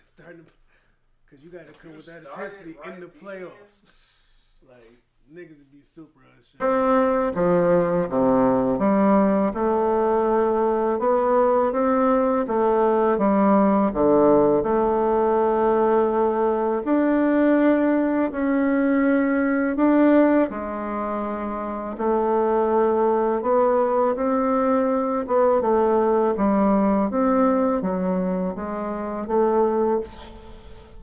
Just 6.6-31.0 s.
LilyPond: \new Staff \with { instrumentName = "bassoon" } { \time 4/4 \tempo 4 = 82 c'4 f4 c4 g4 | a2 b4 c'4 | a4 g4 d4 a4~ | a2 d'2 |
cis'2 d'4 gis4~ | gis4 a2 b4 | c'4. b8 a4 g4 | c'4 fis4 gis4 a4 | }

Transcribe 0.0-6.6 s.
Starting to, cause you got to come You with that intensity right in the then. playoffs. Like niggas would be super out of shape.